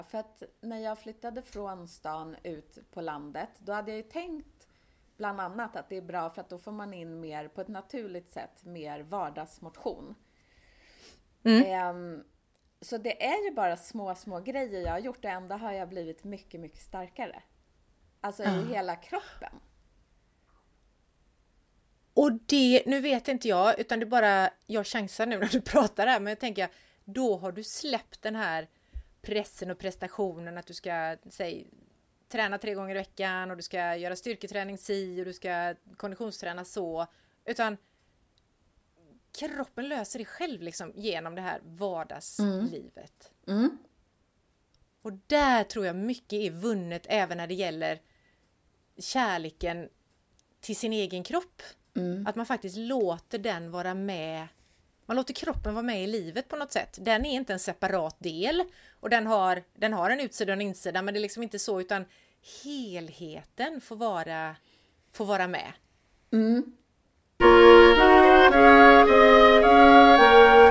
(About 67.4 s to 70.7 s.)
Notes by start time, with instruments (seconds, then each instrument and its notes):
67.40 bassoon A#3, clarinet F4, oboe A#4, flute C#5
67.95 bassoon D#4, clarinet F#4, flute F#5
68.23 oboe C5
68.48 bassoon C#4, clarinet G#4, oboe C#5, flute F5
69.06 bassoon C4, oboe D#5, flute D#5
69.61 bassoon C#4, oboe C#5, flute F5
70.17 bassoon A#3, clarinet A#4, flute G5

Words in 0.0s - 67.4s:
För att när jag flyttade från stan ut på landet, då hade jag ju tänkt bland annat att det är bra för att då får man in mer, på ett naturligt sätt, mer vardagsmotion. Mm. Ehm, så det är ju bara små, små grejer jag har gjort och ändå har jag blivit mycket, mycket starkare. Alltså i hela kroppen. Och det, nu vet inte jag, utan det bara, jag chansar nu när du pratar här, men jag tänker, då har du släppt den här pressen och prestationen att du ska, säg, träna tre gånger i veckan och du ska göra styrketräning si och du ska konditionsträna så. Utan kroppen löser det själv liksom genom det här vardagslivet. Mm. Och där tror jag mycket är vunnet även när det gäller kärleken till sin egen kropp. Att man faktiskt låter den vara med. Man låter kroppen vara med i livet på något sätt. Den är inte en separat del och den har, den har en utsida och en insida men det är liksom inte så utan helheten får vara, får vara med.